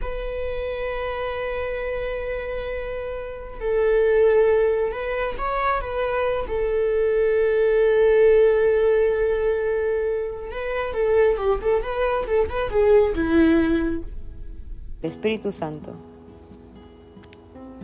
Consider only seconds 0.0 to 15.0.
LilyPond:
\new Staff \with { instrumentName = "viola" } { \time 4/4 \tempo 4 = 137 b'1~ | b'1~ | b'16 a'2. b'8.~ | b'16 cis''4 b'4. a'4~ a'16~ |
a'1~ | a'1 | b'4 a'4 g'8 a'8 b'4 | a'8 b'8 gis'4 e'2 | }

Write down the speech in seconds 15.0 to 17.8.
Espíritu Santo.